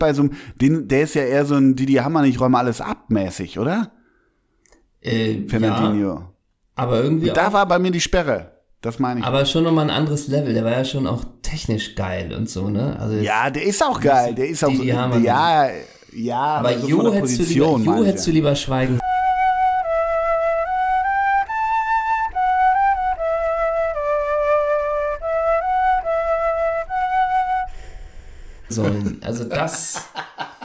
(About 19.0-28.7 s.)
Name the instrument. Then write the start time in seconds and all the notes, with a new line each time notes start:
flute
19.00 F#5
19.83 E5
20.65 F#5
21.03 G5
21.47 A5
22.33 F#5
22.74 G5
22.94 F#5
23.16 E5
23.94 D5
25.21 E5
25.60 F#5
26.02 E5
26.87 F#5